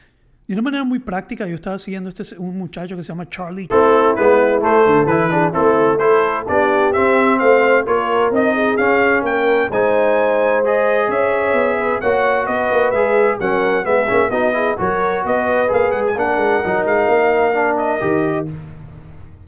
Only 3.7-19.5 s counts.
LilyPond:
<<
  \new Staff \with { instrumentName = "trumpet" } { \time 4/4 \tempo 4 = 130 a'4 b'4 c''4 b'4 | a'4 c''4 d''4 e''4 | f''4 cis''4 dis''4 f''4 | g''4 gis''2 dis''4 |
e''2 fis''4 dis''4 | e''4 fis''4 e''4 dis''4 | cis''4 dis''4 f''8 fis''16 gis''16 fis''4~ | fis''8 f''2 dis''4. | }
  \new Staff \with { instrumentName = "horn" } { \time 4/4 e'2~ e'8 a'4 gis'8 | e'4 a'4 g'2 | c''4 ais'4. gis'4. | ais'4 c''2. |
cis''4. b'8 cis''4 b'4~ | b'4 ais'4 gis'4 fis'8 gis'8 | ais'4 b'2 ais'4~ | ais'1 | }
  \new Staff \with { instrumentName = "trombone" } { \time 4/4 c'4 b4 a4 e'8 d'8 | c'4 e'4 d'4 c'4~ | c'4 f'4 dis'4 cis'4~ | cis'4 dis'2 gis'4~ |
gis'2 fis'2 | gis'4 cis'4 b8 cis'8 dis'8 e'8 | fis'2 gis'4 d'4 | dis'2 d'4 g'4 | }
  \new Staff \with { instrumentName = "tuba" } { \time 4/4 a4 gis4 a8 d8 e4 | a2 b4 c'4 | a4 ais4 c'4 cis'4 | ais4 gis2. |
cis'4 b4 ais4 b8 ais8 | gis4 fis4 gis8 ais8 b4 | fis4 b4 ais8 gis8 ais8 gis8 | fis8 gis8 ais2 dis4 | }
>>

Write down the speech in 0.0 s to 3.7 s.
De una manera muy práctica, yo estaba siguiendo este, un muchacho que se llama Charlie,